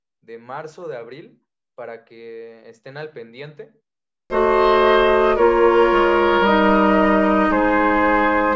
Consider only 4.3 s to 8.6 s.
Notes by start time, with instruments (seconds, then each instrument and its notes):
4.30 bassoon A3, clarinet F#4, oboe C5, flute D#5
5.35 bassoon A#3, clarinet F4, oboe A#4, flute C#5
5.91 bassoon G#3
6.40 bassoon G3, clarinet D#4, flute D#5
7.50 bassoon G#3, oboe G#4, flute C5